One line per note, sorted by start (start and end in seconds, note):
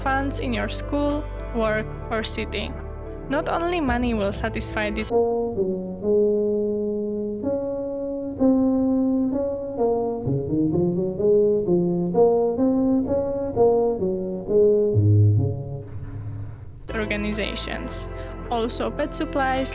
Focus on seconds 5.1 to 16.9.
5.10 5.55 A#3
5.55 6.02 F#3
6.02 7.42 G#3
7.42 8.36 C#4
8.38 9.32 C4
9.32 9.77 C#4
9.77 10.24 A#3
10.25 10.48 C#3
10.48 10.72 D#3
10.72 10.95 F3
10.95 11.17 F#3
11.17 11.64 G#3
11.66 12.13 F3
12.14 12.57 A#3
12.57 13.04 C4
13.06 13.53 C#4
13.56 13.99 A#3
13.99 14.46 F#3
14.48 14.93 G#3
14.93 15.37 G#2
15.37 15.84 C#3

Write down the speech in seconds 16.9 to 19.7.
organizations, also pet supplies